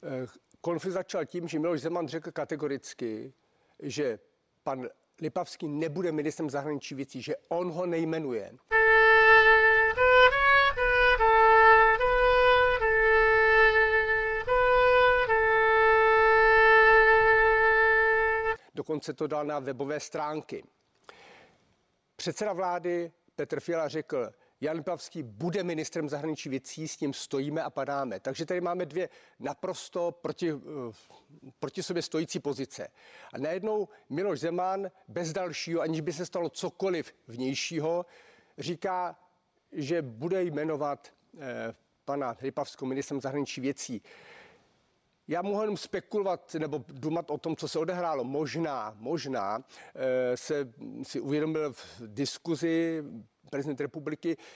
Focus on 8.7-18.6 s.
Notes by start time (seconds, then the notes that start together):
8.71 A4
9.97 B4
10.30 C#5
10.77 B4
11.18 A4
11.99 B4
12.79 A4
14.47 B4
15.27 A4